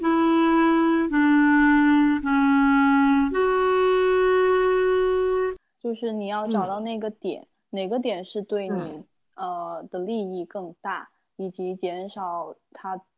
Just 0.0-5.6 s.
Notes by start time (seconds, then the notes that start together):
0.00 E4
1.09 D4
2.21 C#4
3.31 F#4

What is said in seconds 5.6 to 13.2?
就是你要找到那个点，哪个点是对你呃的利益更大。以及减少它